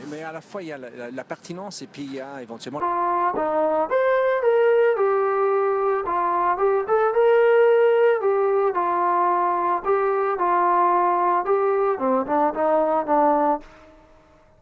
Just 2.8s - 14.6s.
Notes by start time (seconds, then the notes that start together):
2.80 F4
3.36 D#4
3.89 C5
4.42 A#4
4.96 G4
6.06 F4
6.57 G4
6.87 A4
7.14 A#4
8.20 G4
8.74 F4
9.84 G4
10.38 F4
11.45 G4
11.98 C4
12.26 D4
12.54 D#4
13.06 D4